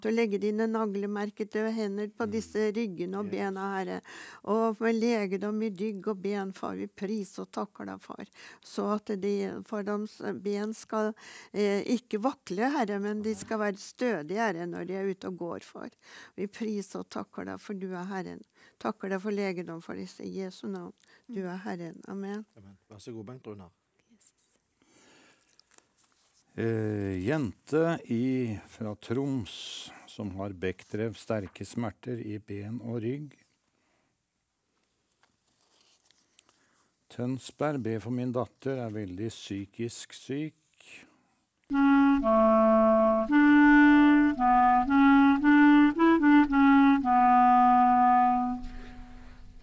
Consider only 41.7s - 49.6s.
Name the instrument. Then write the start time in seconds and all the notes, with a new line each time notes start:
clarinet
41.70 C#4
42.20 A3
43.28 D4
44.35 B3
44.85 C#4
45.39 D4
45.96 E4
46.18 D4
46.48 C#4
47.01 B3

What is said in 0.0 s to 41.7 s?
Til å legge dine naglemerkede hender på disse ryggene og bena, Herre. Og med legedom i rygg og ben, far, vi priser og takker deg, far. Så at de, for deres ben skal eh, ikke vakle, Herre, men de skal være stødige, Herre, når de er ute og går, far. Vi priser og takker deg, for du er Herren. Takker deg for legedom for disse. I Jesu navn. Du er Herren. Amen. Amen. Vær så god, Bengt Runar. Eh, jente i, fra Troms som har Bechdrev sterke smerter i ben og rygg. Tønsberg be for min datter, er veldig psykisk syk.